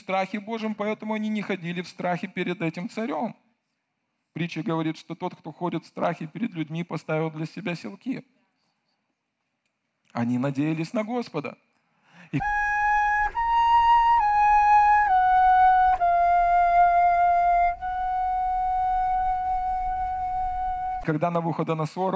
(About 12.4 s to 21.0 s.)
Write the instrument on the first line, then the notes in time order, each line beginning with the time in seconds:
flute
12.40 G#5
13.34 A#5
14.19 G#5
15.07 F#5
15.99 F5
17.73 F#5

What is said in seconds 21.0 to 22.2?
когда Навуходоносор,